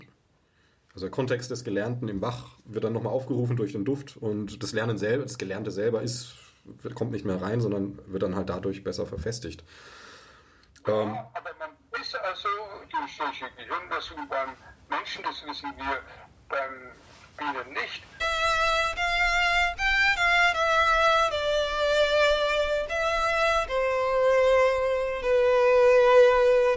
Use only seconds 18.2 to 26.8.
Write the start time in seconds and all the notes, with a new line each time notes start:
18.20 E5
18.96 F5
19.78 G5
20.16 F5
20.54 E5
21.30 D5
22.89 E5
23.68 C5
25.22 B4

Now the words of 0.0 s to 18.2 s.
Also der Kontext des Gelernten im Wach wird dann nochmal aufgerufen durch den Duft und das Lernen selber, das Gelernte selber ist, kommt nicht mehr rein, sondern wird dann halt dadurch besser verfestigt. Ja, ähm, aber man ist also durch solche Gehirnmessungen beim Menschen, das wissen wir beim Bienen nicht,